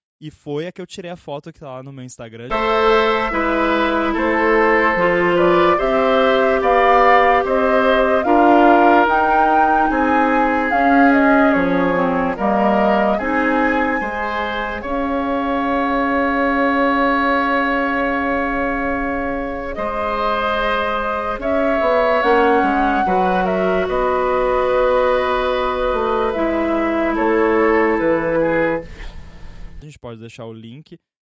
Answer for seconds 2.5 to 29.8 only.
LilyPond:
<<
  \new Staff \with { instrumentName = "flute" } { \time 4/4 \tempo 4 = 73 e''2 c''4. d''8 | e''4 f''4 dis''4 f''4 | g''4 gis''4 f''8 dis''8 cis''4 | dis''4 gis''2 f''4~ |
f''1~ | f''4 dis''2 e''4 | fis''4. e''8 dis''2~ | dis''4 e''4 cis''4 b'4 | }
  \new Staff \with { instrumentName = "oboe" } { \time 4/4 c''4 b'4 a'4. b'8 | c''4 d''4 c''4 ais'4~ | ais'4 gis'2. | ais'4 gis'4 c''4 cis''4~ |
cis''1~ | cis''4 c''2 cis''4~ | cis''4 b'8 ais'8 b'2~ | b'2 a'4. gis'8 | }
  \new Staff \with { instrumentName = "clarinet" } { \time 4/4 a'4 e'2 f'4 | g'2. f'4 | dis'2 cis'4. c'8 | ais4 dis'4 gis'2~ |
gis'1~ | gis'1 | cis'4 fis'2.~ | fis'4 e'2. | }
  \new Staff \with { instrumentName = "bassoon" } { \time 4/4 a4 gis4 a4 f4 | c'4 b4 c'4 d'4 | dis'4 c'4 cis'4 f4 | g4 c'4 gis4 cis'4~ |
cis'1~ | cis'4 gis2 cis'8 b8 | ais8 gis8 fis4 b2~ | b8 a8 gis4 a4 e4 | }
>>